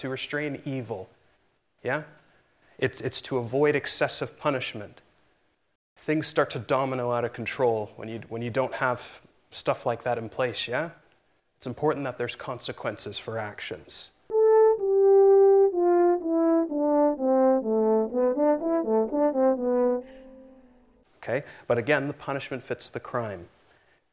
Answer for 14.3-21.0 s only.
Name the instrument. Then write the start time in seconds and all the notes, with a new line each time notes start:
horn
14.30 A4
14.78 G4
15.72 F4
16.20 E4
16.69 D4
17.16 C4
17.62 A3
18.11 B3
18.35 D4
18.60 E4
18.83 A3
19.11 D4
19.32 C4
19.56 B3